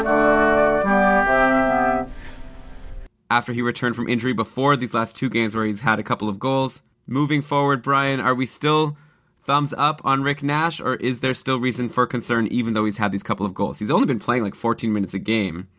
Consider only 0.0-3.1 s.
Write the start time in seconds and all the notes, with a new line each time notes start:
0.00 D3 A3 F#4 D5
0.82 G3 B3 G4
1.25 C3 C4 E5
1.64 B3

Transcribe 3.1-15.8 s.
after he returned from injury before these last two games where he's had a couple of goals. Moving forward, Brian, are we still thumbs up on Rick Nash, or is there still reason for concern even though he's had these couple of goals? He's only been playing like 14 minutes a game.